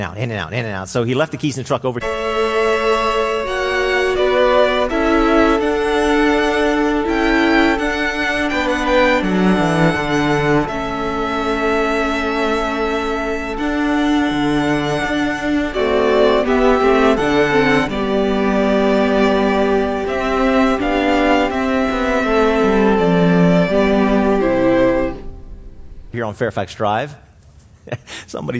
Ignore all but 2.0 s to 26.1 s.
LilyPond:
<<
  \new Staff \with { instrumentName = "violin" } { \time 4/4 \tempo 4 = 83 e''2 fis''4 d''4 | e''4 fis''2 g''4 | fis''4 g''16 fis''16 g''8 fis''2 | e''1 |
fis''2. d''4 | e''4 fis''4 d''2~ | d''4 e''4 f''4 e''4~ | e''4 d''2 c''4 | }
  \new Staff \with { instrumentName = "violin" } { \time 4/4 cis''2. b'4 | a'1~ | a'4 b'4 a'2~ | a'1~ |
a'2. fis'4 | g'4 a'4 g'2~ | g'1 | a'2 g'2 | }
  \new Staff \with { instrumentName = "viola" } { \time 4/4 a'2 fis'2 | e'4 d'2 e'4 | d'1 | cis'1 |
d'2. a4 | b8 c'8 d'8 c'8 b2~ | b4 c'4 d'4 c'4~ | c'2 b4 e'4 | }
  \new Staff \with { instrumentName = "cello" } { \time 4/4 a2 ais4 b4 | cis'4 d'2 cis'4 | d'4 b4 fis8 e8 d4 | a1 |
d'4 d4 d'4 c'4 | b8 a8 d4 g2~ | g4 c'4 b4 c'8 b8 | a8 g8 f4 g4 c4 | }
>>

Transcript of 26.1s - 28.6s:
here on Fairfax Drive. Somebody